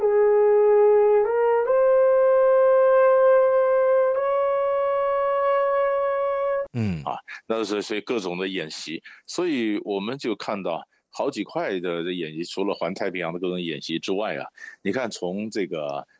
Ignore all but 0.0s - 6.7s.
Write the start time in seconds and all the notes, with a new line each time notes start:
0.00 G#4
1.25 A#4
1.66 C5
4.15 C#5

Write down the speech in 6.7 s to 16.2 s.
嗯啊，那是所以各种的演习，所以我们就看到好几块的的演习，除了环太平洋的各种演习之外啊，你看从这个